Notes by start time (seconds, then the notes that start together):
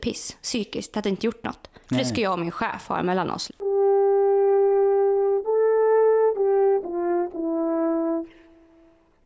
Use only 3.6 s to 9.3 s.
3.60 G4
5.44 A4
6.35 G4
6.83 F4
7.33 E4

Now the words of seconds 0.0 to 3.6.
piss psykiskt. Det hade inte gjort något. För Nej. det ska jag och min chef ha emellan oss.